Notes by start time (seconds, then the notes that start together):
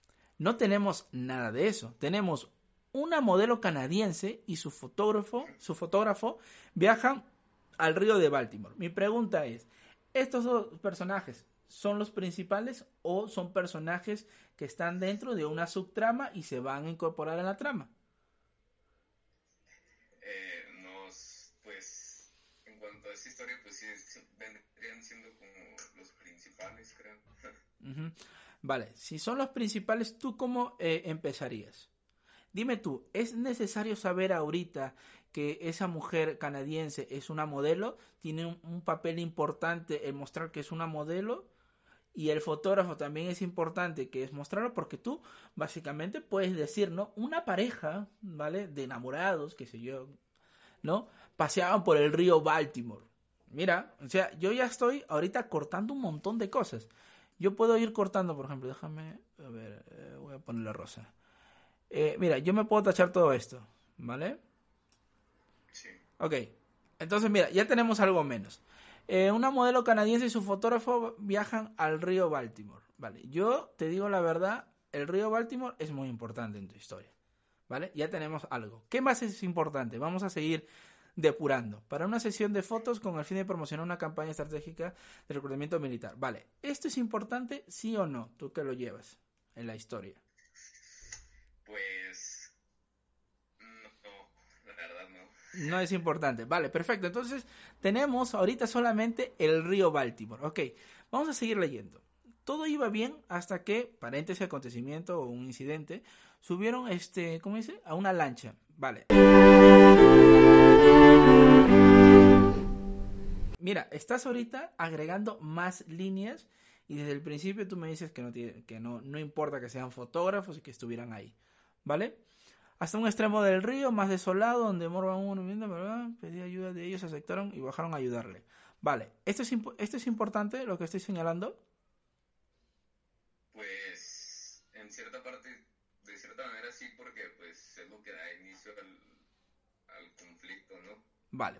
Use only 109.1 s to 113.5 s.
109.10 G3 D4 G4 B4
109.96 C3 E4 A4
110.78 D3 D4 F#4
111.23 C4
111.66 G2 B3 D4 G4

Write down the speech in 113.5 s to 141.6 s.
mira, estás ahorita agregando más líneas y desde el principio tú me dices que no, tiene, que no, no importa que sean fotógrafos y que estuvieran ahí. ¿Vale? Hasta un extremo del río, más desolado, donde Morvan uno viendo, ¿verdad? Pedí ayuda de ellos, aceptaron y bajaron a ayudarle. Vale, ¿esto es, ¿esto es importante lo que estoy señalando? Pues, en cierta parte de cierta manera sí, porque pues es lo que da inicio al, conflicto, ¿no? Vale,